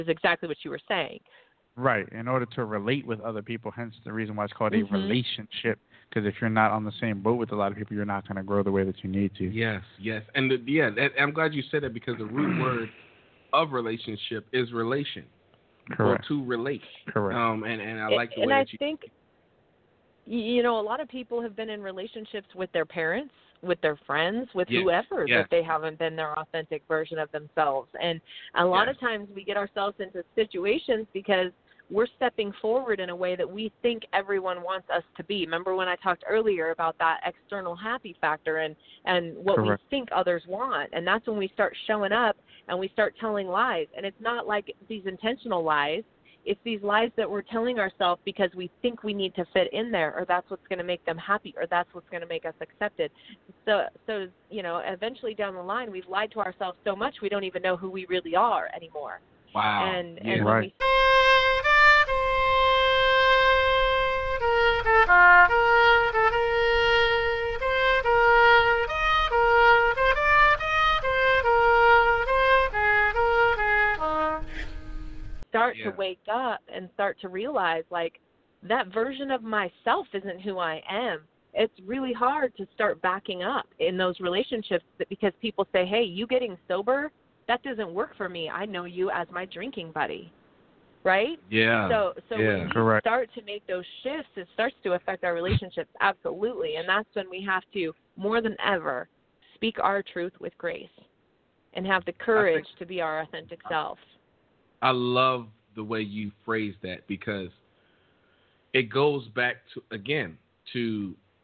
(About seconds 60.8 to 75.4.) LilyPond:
\new Staff \with { instrumentName = "oboe" } { \time 4/4 \tempo 4 = 141 c''2 d''4 c''4~ | c''1~ | c''8 ais'4 a'8 f'4 ais'4~ | ais'8 a'8 ais'2. |
c''4 ais'2 dis''4 | ais'4. c''8 d''4 dis''4 | c''4 ais'2 c''4 | gis'4 ais'4 gis'4 dis'4 | }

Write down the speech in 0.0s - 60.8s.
is exactly what you were saying. right, in order to relate with other people. Hence the reason why it's called Mhm. a relationship. Because if you're not on the same boat with a lot of people, you're not going to grow the way that you need to. Yes, yes, and the, yeah, that, I'm glad you said that because the root word of relationship is relation, Correct. or to relate. Correct. Um, and and I like the and way I that you. think y- you know a lot of people have been in relationships with their parents with their friends with Yes, whoever yes. that they haven't been their authentic version of themselves and a lot Yes. of times we get ourselves into situations because we're stepping forward in a way that we think everyone wants us to be remember when i talked earlier about that external happy factor and and what Correct. we think others want and that's when we start showing up and we start telling lies and it's not like these intentional lies it's these lies that we're telling ourselves because we think we need to fit in there or that's what's going to make them happy or that's what's going to make us accepted. So so you know eventually down the line we've lied to ourselves so much we don't even know who we really are anymore. Wow. and yeah. and when we